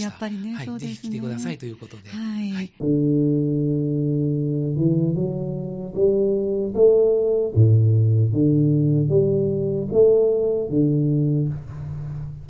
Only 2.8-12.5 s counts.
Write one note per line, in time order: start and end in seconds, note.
2.80 4.76 D3
4.76 5.15 E3
5.15 5.94 F#3
5.94 6.73 G3
6.74 7.53 A3
7.55 8.32 A2
8.32 9.09 D3
9.09 9.88 G3
9.92 10.69 A3
10.69 11.48 D3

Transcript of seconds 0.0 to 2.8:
やっぱりねぜひ来てくださいということで、はい、はい。